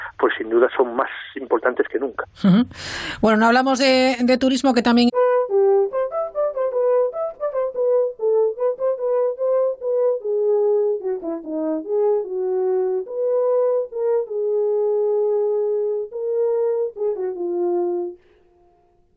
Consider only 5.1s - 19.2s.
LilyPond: \new Staff \with { instrumentName = "horn" } { \time 4/4 \tempo 4 = 147 b'4 g'4 c''8 e''8 d''8 c''8 | b'4 e''8 d''8 c''8 b'4 a'8~ | a'8 b'8 c''8 b'4 c''4 b'8~ | b'8 gis'2 fis'8 e'8 dis'8~ |
dis'8 gis'4 fis'2 b'8~ | b'4. ais'4 gis'4.~ | gis'2. ais'4~ | ais'4 gis'8 fis'8 f'2 | }